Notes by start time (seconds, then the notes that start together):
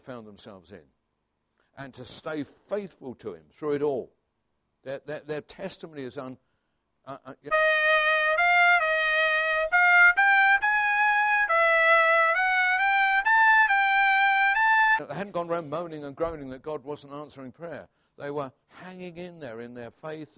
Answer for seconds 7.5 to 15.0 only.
7.51 D#5
8.37 F5
8.80 D#5
9.71 F5
10.16 G5
10.61 G#5
11.48 E5
12.34 F#5
12.78 G5
13.24 A5
13.68 G5
14.54 A5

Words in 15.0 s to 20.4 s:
know, they hadn't gone around moaning and groaning that God wasn't answering prayer. They were hanging in there in their faith